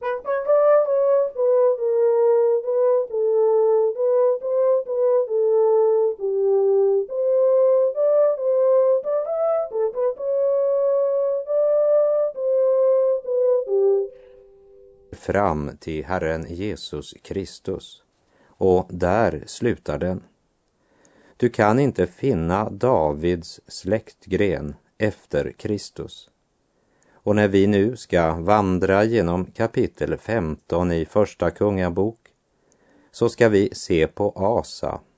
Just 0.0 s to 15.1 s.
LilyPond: \new Staff \with { instrumentName = "horn" } { \time 4/4 \tempo 4 = 136 b'8 cis''8 d''4 cis''4 b'4 | ais'2 b'4 a'4~ | a'4 b'4 c''4 b'4 | a'2 g'2 |
c''2 d''4 c''4~ | c''8 d''8 e''4 a'8 b'8 cis''4~ | cis''2 d''2 | c''2 b'4 g'4 | }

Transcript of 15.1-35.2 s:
fram till Herren Jesus Kristus och där slutar den. Du kan inte finna Davids släktgren efter Kristus. Och när vi nu ska vandra genom kapitel 15 i Första Kungabok så ska vi se på Asa,